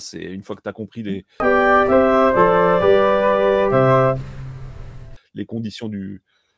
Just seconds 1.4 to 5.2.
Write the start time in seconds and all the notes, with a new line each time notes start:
1.40 B3 G4 D5 G5
1.87 C4 C5 E5
2.32 F3 A4 D5
2.80 G3 G4 B4
3.70 C3 C5 E5